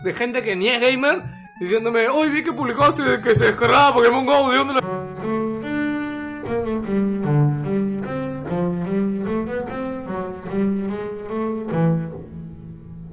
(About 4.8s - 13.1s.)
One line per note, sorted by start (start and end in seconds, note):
4.80 5.21 F#3
5.22 5.62 A3
5.62 6.43 D4
6.46 6.64 A#3
6.64 6.84 A3
6.85 7.24 G3
7.24 7.63 D3
7.63 8.04 G3
8.04 8.45 C4
8.49 8.84 F3
8.84 9.25 G3
9.26 9.47 A3
9.47 9.67 B3
9.69 10.06 C4
10.06 10.47 F#3
10.49 10.88 G3
10.88 11.29 G#3
11.29 11.69 A3
11.71 12.12 E3